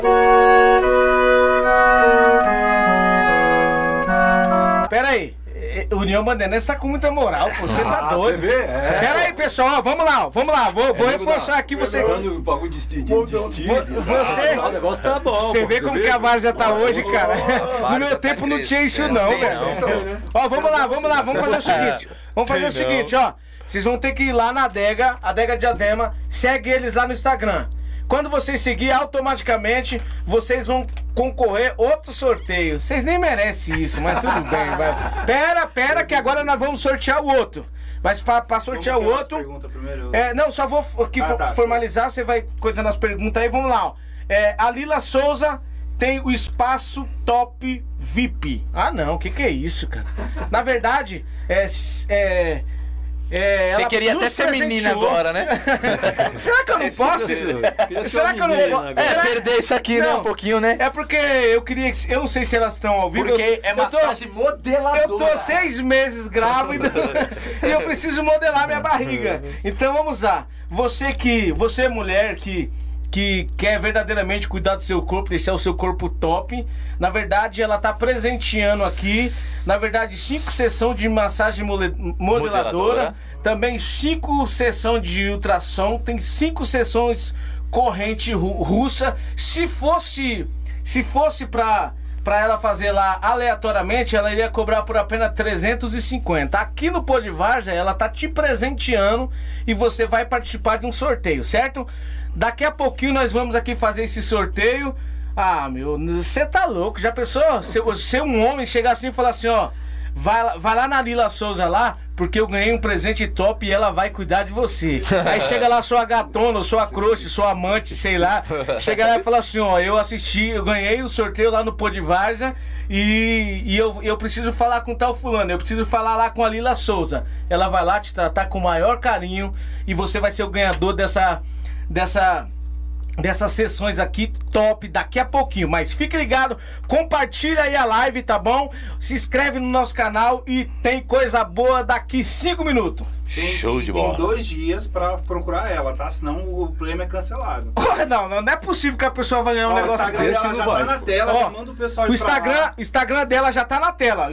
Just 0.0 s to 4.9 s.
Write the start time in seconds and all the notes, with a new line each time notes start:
0.00 A#3 F#4 C#5 F#5
0.81 B3 B4 D#5
1.62 B3 F#4
1.99 A#3
2.44 G#3 G#4
2.84 F#3
3.24 E3 C#5
4.06 F#3 A#3 F#4
4.49 E4